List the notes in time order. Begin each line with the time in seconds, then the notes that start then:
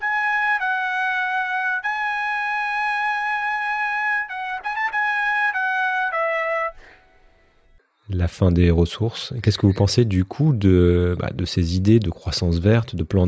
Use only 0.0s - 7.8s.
0.00 G#5
0.59 F#5
1.82 G#5
4.28 F#5
4.63 G#5
4.75 A5
4.91 G#5
5.53 F#5
6.12 E5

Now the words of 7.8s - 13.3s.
la fin des ressources? Qu'est-ce que vous pensez du coup de, bah, ces idées de croissance verte, de plan